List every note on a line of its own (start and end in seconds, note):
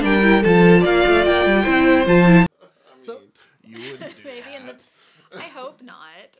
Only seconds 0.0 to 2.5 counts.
0.00 0.44 G3
0.00 0.20 D4
0.00 0.42 A#4
0.00 0.43 G5
0.22 0.42 E4
0.42 0.84 F3
0.42 1.64 F4
0.42 0.80 A4
0.42 0.83 A5
0.80 1.04 A#3
0.80 1.61 D5
0.80 1.25 F5
1.06 1.25 A3
1.25 1.46 A#3
1.25 2.06 G5
1.46 1.66 G3
1.62 2.06 C4
1.62 2.05 E4
1.62 2.44 C5
2.05 2.46 F3
2.05 2.26 F4
2.05 2.46 A5
2.26 2.46 E4